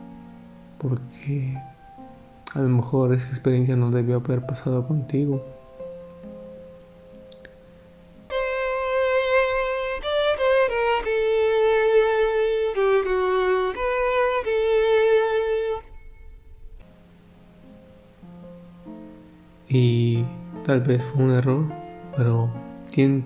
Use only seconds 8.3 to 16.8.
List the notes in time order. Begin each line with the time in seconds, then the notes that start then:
8.30 C5
10.02 D5
10.37 C5
10.68 A#4
11.04 A4
12.74 G4
13.05 F#4
13.75 B4
14.44 A4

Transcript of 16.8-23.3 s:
Y tal vez fue un error, pero ¿quién